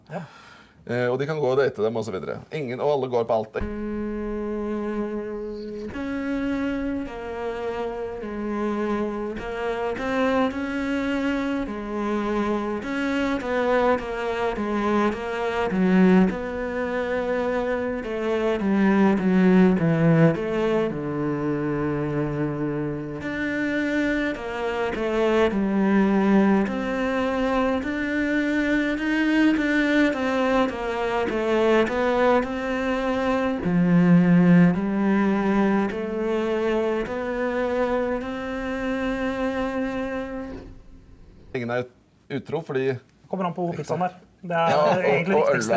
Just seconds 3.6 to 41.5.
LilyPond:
\new Staff \with { instrumentName = "cello" } { \time 4/4 \tempo 4 = 52 gis2 cis'4 ais4 | gis4 ais8 c'8 cis'4 gis4 | cis'8 b8 ais8 gis8 ais8 fis8 b4~ | b8 a8 g8 fis8 e8 a8 d4~ |
d4 d'4 ais8 a8 g4 | c'4 d'4 dis'8 d'8 c'8 ais8 | a8 b8 c'4 f4 g4 | a4 b4 c'2 | }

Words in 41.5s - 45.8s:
Ingen er utro fordi Kommer an på hvor pizzaen er. Det er ja, og, egentlig og viktigste.